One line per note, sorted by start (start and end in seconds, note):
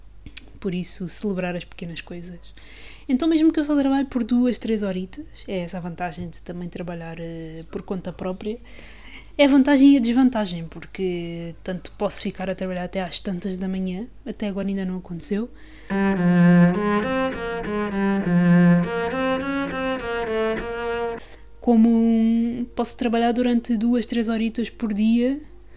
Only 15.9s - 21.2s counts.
15.90 16.16 G3
16.16 16.74 F3
16.74 17.03 G#3
17.03 17.32 C4
17.33 17.63 A#3
17.66 17.91 G#3
17.91 18.21 G3
18.25 18.83 F3
18.83 19.11 A#3
19.11 19.40 C4
19.40 19.69 C#4
19.70 19.99 C4
19.99 20.27 A#3
20.27 20.56 A3
20.59 21.18 A#3